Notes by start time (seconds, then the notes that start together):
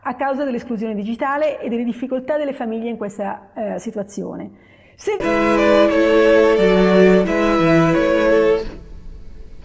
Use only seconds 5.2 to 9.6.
5.20 G#3 E4 B4 E5
5.57 D5
5.89 A3 A4 C#5
6.56 F#3 F#4 D5
7.24 G#3 E4 B4 E5
7.59 E3
7.93 A3 C#5
8.28 A4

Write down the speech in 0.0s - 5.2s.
a causa dell'esclusione digitale e delle difficoltà delle famiglie in questa eh, situazione. Save